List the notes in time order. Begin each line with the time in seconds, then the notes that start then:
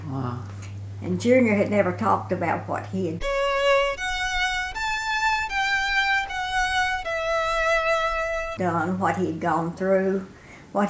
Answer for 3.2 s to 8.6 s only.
3.22 C#5
3.97 F#5
4.74 A5
5.49 G5
6.29 F#5
7.04 E5